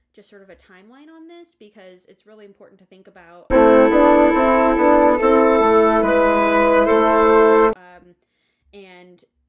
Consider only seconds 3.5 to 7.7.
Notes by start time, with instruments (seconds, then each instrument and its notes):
3.50 bassoon A3, horn C4, clarinet E4, flute A4
3.90 bassoon B3, horn D4
4.34 bassoon C4, horn E4
4.76 bassoon B3, horn D4
5.18 bassoon C4, horn E4, clarinet A4
5.60 bassoon A3
6.01 bassoon G#3, flute B4, clarinet B4
6.85 bassoon A3, clarinet A4, flute C5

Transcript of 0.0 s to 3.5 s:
just sort of a timeline on this because it's really important to think about.